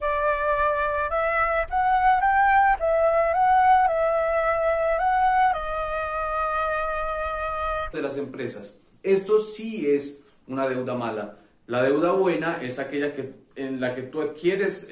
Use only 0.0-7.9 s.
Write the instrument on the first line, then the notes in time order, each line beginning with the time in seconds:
flute
0.01 D5
1.10 E5
1.69 F#5
2.20 G5
2.79 E5
3.33 F#5
3.87 E5
4.98 F#5
5.53 D#5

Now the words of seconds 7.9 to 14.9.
de las empresas. Esto sí es una deuda mala. La deuda buena es aquella que, en la que tú adquieres